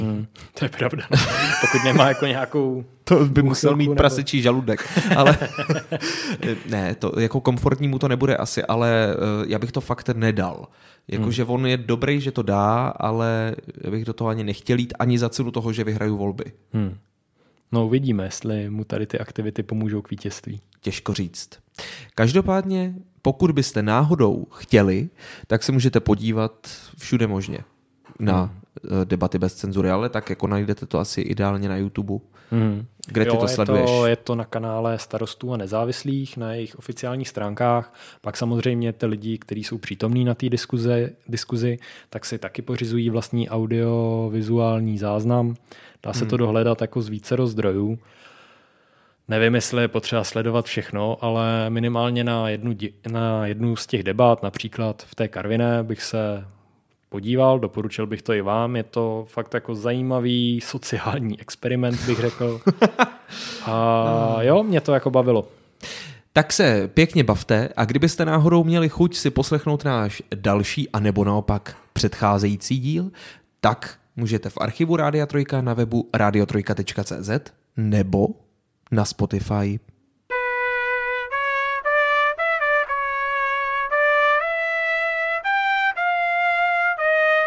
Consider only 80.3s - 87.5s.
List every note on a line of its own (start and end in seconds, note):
80.30 81.30 B4
81.30 81.81 C#5
81.84 82.35 D5
82.38 82.60 E5
82.60 82.85 D5
82.88 83.90 C#5
83.90 84.40 D5
84.40 85.42 E5
85.43 85.94 G5
85.95 86.97 F5
86.97 87.47 D#5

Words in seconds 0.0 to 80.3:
Hmm. To je pravda. No. Pokud nemá jako nějakou... To by musel mít nebo- prasečí žaludek. Ale ne, to jako komfortní mu to nebude asi, ale eh, já bych to fakt nedal. Jakože hmm. on je dobrý, že to dá, ale já bych do toho ani nechtěl jít ani za cenu toho, že vyhraju volby. Hmm. No uvidíme, jestli mu tady ty aktivity pomůžou k vítězství. Těžko říct. Každopádně, pokud byste náhodou chtěli, tak se můžete podívat všude možně na hmm. debaty bez cenzury, ale tak jako najdete to asi ideálně na YouTube. Hmm. Kde ty to je sleduješ? To, je to na kanále starostů a nezávislých, na jejich oficiálních stránkách. Pak samozřejmě ty lidi, kteří jsou přítomní na té diskuzi, diskuzi, tak si taky pořizují vlastní audiovizuální záznam. Dá se hmm. to dohledat jako z více zdrojů. Nevím, jestli je potřeba sledovat všechno, ale minimálně na jednu, na jednu z těch debat, například v té Karviné, bych se podíval, doporučil bych to i vám. Je to fakt jako zajímavý sociální experiment, bych řekl. A jo, mě to jako bavilo. Tak se pěkně bavte a kdybyste náhodou měli chuť si poslechnout náš další a nebo naopak předcházející díl, tak můžete v archivu Rádia Trojka na webu radiotrojka.cz nebo na Spotify.